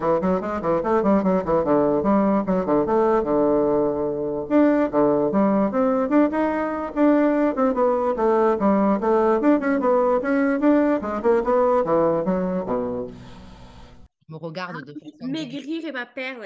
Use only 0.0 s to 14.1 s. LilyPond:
\new Staff \with { instrumentName = "bassoon" } { \time 4/4 \tempo 4 = 147 e8 fis8 gis8 e8 a8 g8 fis8 e8 | d4 g4 fis8 d8 a4 | d2. d'4 | d4 g4 c'4 d'8 dis'8~ |
dis'4 d'4. c'8 b4 | a4 g4 a4 d'8 cis'8 | b4 cis'4 d'4 gis8 ais8 | b4 e4 fis4 b,4 | }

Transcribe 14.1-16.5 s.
Je me regarde ah, de façon... Maigrir et pas perdre,